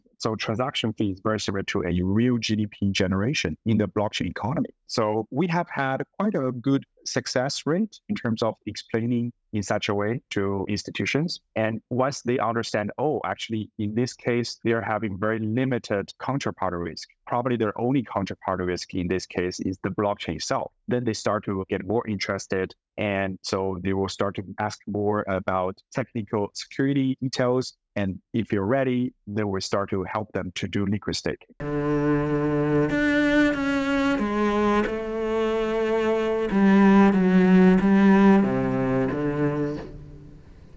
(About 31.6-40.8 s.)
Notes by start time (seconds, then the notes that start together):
31.60 D3
32.89 D4
33.54 C#4
34.18 G#3
34.86 A3
36.51 G3
37.13 F#3
37.80 G3
38.43 C3
39.11 D3